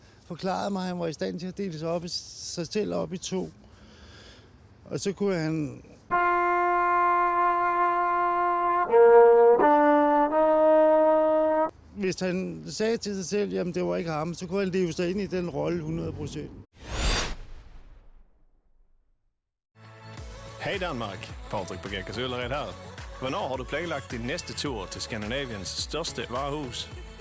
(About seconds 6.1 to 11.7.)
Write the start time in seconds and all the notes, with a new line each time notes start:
6.11 F4
8.88 A#3
9.60 D4
10.30 D#4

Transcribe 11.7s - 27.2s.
hvis han sagde til sig selv, at det var ikke ham, så kunne han leve sig ind i den rolle 100 procent. Hej Danmark, Patrik på Gekkas Ullared her. Hvornår har du planlagt din næste tur til Skandinaviens største varehus?